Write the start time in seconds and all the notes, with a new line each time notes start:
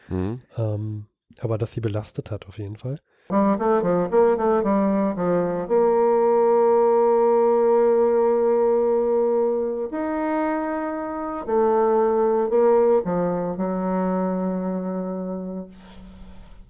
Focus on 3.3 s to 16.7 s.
3.30 G3
3.58 A3
3.82 F3
4.10 A#3
4.36 A3
4.63 G3
5.15 F3
5.67 A#3
9.91 D#4
11.46 A3
12.49 A#3
13.04 F3
13.56 F#3